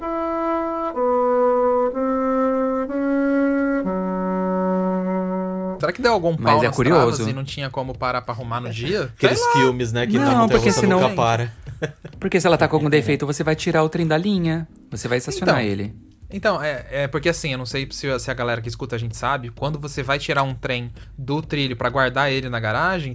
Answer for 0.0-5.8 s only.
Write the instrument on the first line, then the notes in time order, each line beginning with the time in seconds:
bassoon
0.00 E4
0.93 B3
1.93 C4
2.87 C#4
3.83 F#3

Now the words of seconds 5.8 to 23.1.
Será que deu algum Mas pau é nas curioso. e não tinha como parar pra arrumar no dia? Aqueles Sei filmes, né? Que Não, na porque senão- nunca para. Porque se ela tá com algum defeito, você vai tirar o trem da linha. Você vai estacionar Então, ele. Então, é, é porque assim, eu não sei se, se a galera que escuta a gente sabe, quando você vai tirar um trem do trilho pra guardar ele na garagem,